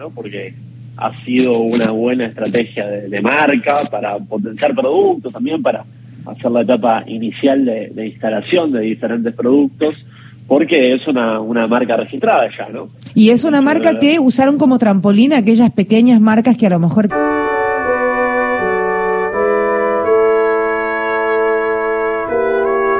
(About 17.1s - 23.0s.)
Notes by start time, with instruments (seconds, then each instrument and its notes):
17.10 tuba D4, trombone F#4, horn A4, trumpet D5
17.46 tuba C#4
17.85 tuba B3, horn B4
18.58 tuba F#3, horn A4
19.32 tuba G#3, trombone E4, horn B4
20.03 tuba A3, horn A4, trumpet C#5
22.28 tuba A#3, horn G4, trumpet B4
22.64 trumpet C#5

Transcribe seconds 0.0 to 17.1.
¿no? Porque ha sido una buena estrategia de, marca para potenciar productos, también para hacer la etapa inicial de, instalación de diferentes productos, porque es una, una marca registrada ya, ¿no? Y es una marca que usaron como trampolín aquellas pequeñas marcas que a lo mejor